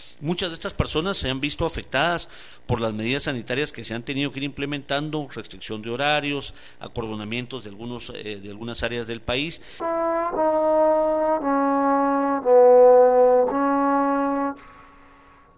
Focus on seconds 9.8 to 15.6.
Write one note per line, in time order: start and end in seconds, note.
9.80 10.33 E4
10.35 11.40 D#4
11.40 12.42 C#4
12.42 13.47 B3
13.50 14.55 C#4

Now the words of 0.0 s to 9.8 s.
Muchas de estas personas se han visto afectadas por las medidas sanitarias que se han tenido que ir implementando, restricción de horarios, acordonamientos de, algunos, eh, de algunas áreas del país,